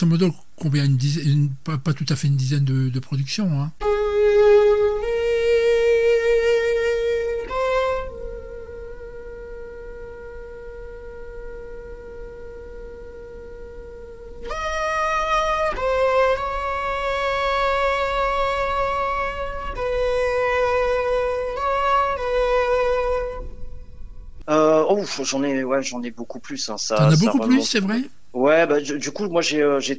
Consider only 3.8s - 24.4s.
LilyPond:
\new Staff \with { instrumentName = "viola" } { \time 4/4 \tempo 4 = 98 gis'2 ais'2~ | ais'2 c''4 ais'4~ | ais'1~ | ais'1~ |
ais'4. dis''2 c''8~ | c''8 cis''2.~ cis''8~ | cis''2 b'2~ | b'4 cis''4 b'2 | }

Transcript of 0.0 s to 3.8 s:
modo combien une dizaine, une- pas, pas tout à fait une dizaine de, de productions. Hein?